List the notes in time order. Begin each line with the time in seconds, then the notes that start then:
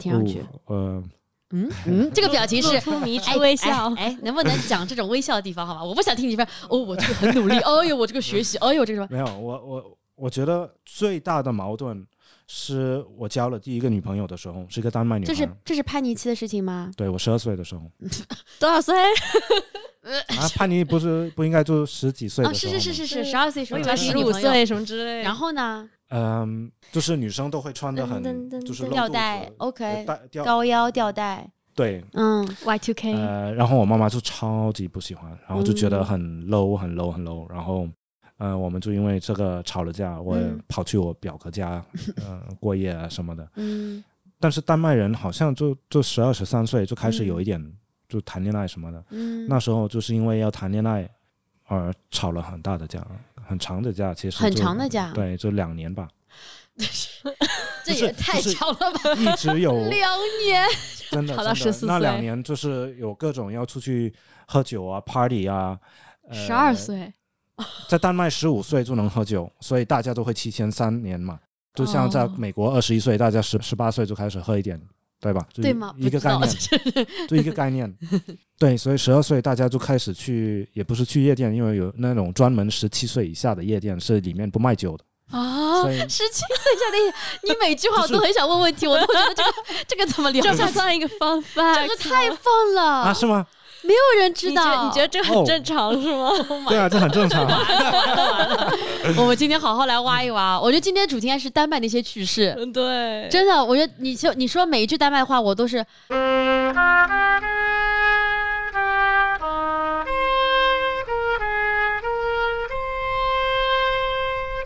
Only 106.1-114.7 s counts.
106.10 C4
106.74 F4
107.08 G4
107.41 G#4
108.72 G4
109.39 D#4
110.05 C5
111.07 A#4
111.39 G#4
112.02 A#4
112.69 C5